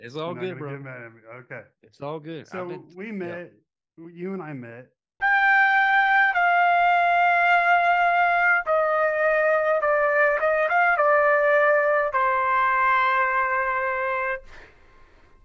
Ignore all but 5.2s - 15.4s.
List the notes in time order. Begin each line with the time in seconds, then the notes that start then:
5.20 G5
6.33 F5
8.66 D#5
9.80 D5
10.40 D#5
10.69 F5
10.97 D5
12.12 C5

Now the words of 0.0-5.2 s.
It's all You're good, bro. Get mad at me. Okay. It's all good. So been- we met you and I met,